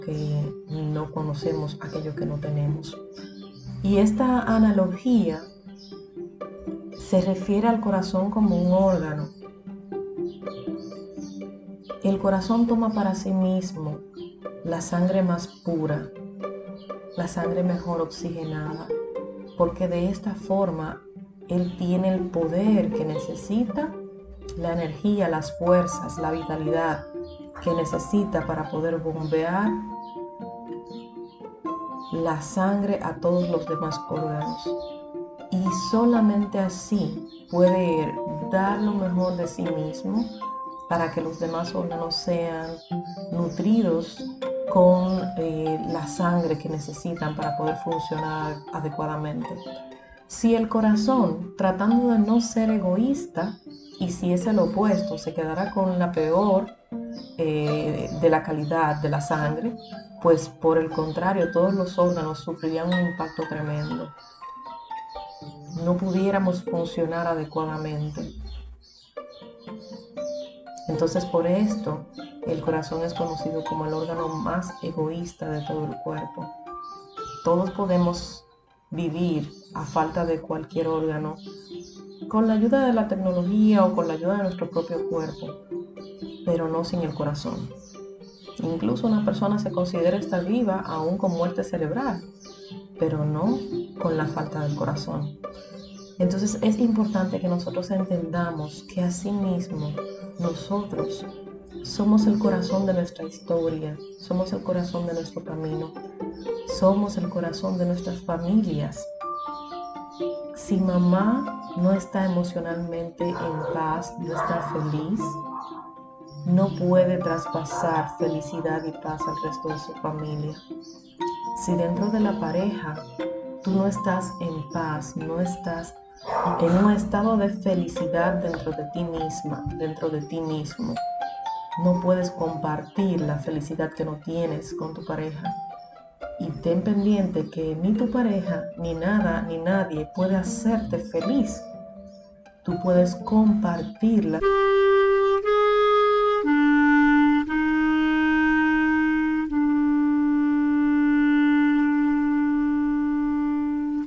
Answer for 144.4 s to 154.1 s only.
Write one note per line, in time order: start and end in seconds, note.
144.40 145.42 G4
145.42 146.43 G#4
146.43 147.45 D4
147.46 149.47 D#4
149.47 154.05 D4